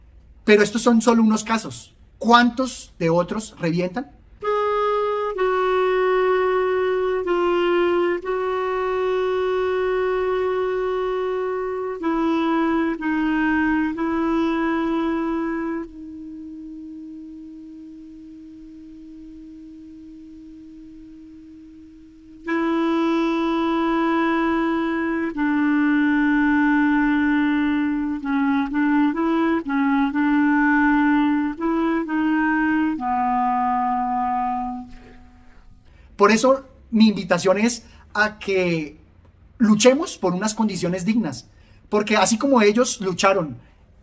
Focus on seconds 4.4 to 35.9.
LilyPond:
\new Staff \with { instrumentName = "clarinet" } { \time 4/4 \tempo 4 = 63 gis'4 fis'2 f'4 | fis'1 | e'4 dis'4 e'2 | dis'1~ |
dis'2. e'4~ | e'2 d'2~ | d'4 cis'8 d'8 e'8 cis'8 d'4~ | d'8 e'8 dis'4 b2 | }